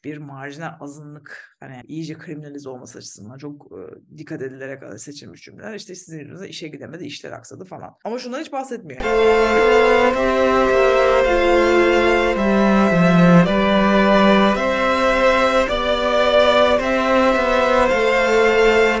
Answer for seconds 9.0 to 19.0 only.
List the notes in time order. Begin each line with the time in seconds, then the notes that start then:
9.00 A3 A4 C5 F5
9.58 B3
10.13 C4 G4 E5
10.69 A#3
11.24 A3 F4 F5
12.35 G3 G4 E5
12.91 F3
13.44 G3 B4 D5
14.55 C4 C5 E5
15.68 B3 D5
16.78 C4 C5 E5
17.35 B3
17.88 A3 A4 F5